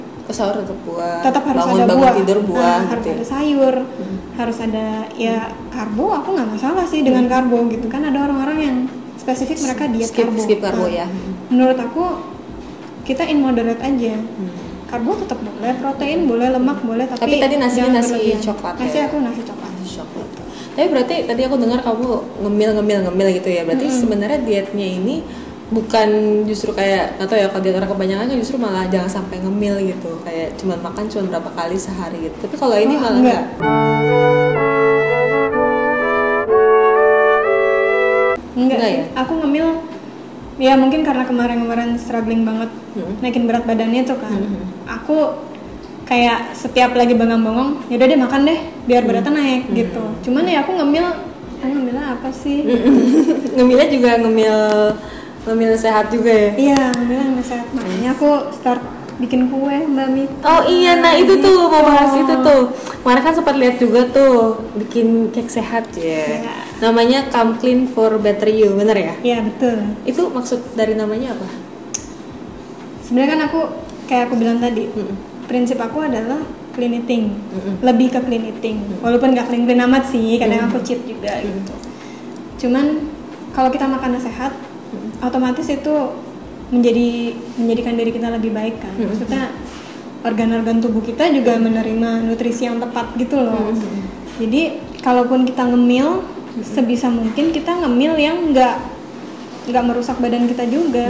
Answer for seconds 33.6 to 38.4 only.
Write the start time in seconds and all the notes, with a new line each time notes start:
33.60 D3 A3 A4 F#5
34.07 B3
34.54 A3 C#4 E5
35.08 B3
35.29 C#4
35.51 B3 D4 D5
35.99 E4 G#4
36.44 A3 F#4 A4 C#5
36.95 D5
37.41 G4 C#5 E5
37.89 B4